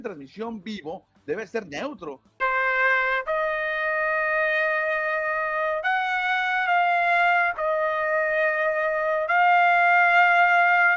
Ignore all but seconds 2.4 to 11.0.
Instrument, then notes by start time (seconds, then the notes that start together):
trumpet
2.40 C5
3.26 D#5
5.83 F#5
6.67 F5
7.57 D#5
9.28 F5